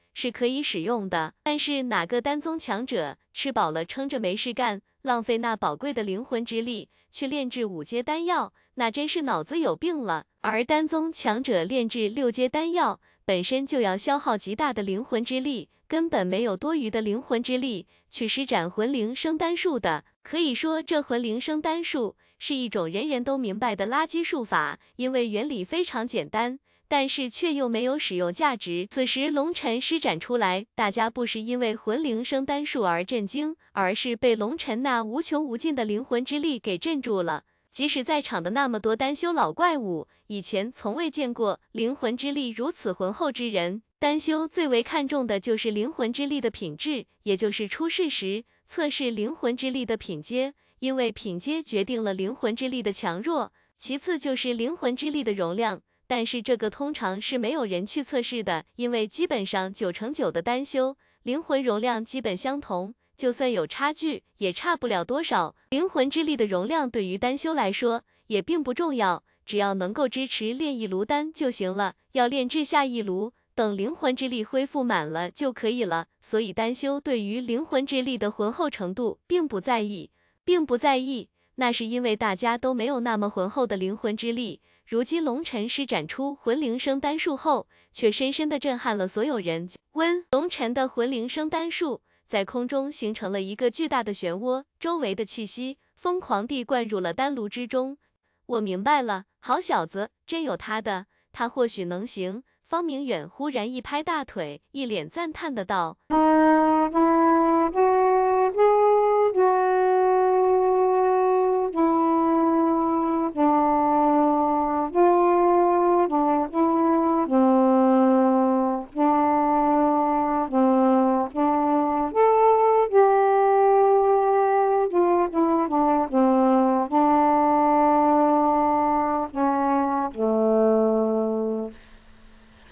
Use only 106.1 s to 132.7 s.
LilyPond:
\new Staff \with { instrumentName = "saxophone" } { \time 4/4 \tempo 4 = 75 dis'4 e'4 fis'4 gis'4 | fis'2. e'4~ | e'4 d'2 f'4~ | f'8 d'8 e'4 c'2 |
d'2 c'4 d'4 | a'4 g'2~ g'8 f'8 | e'8 d'8 c'4 d'2~ | d'4 cis'4 a2 | }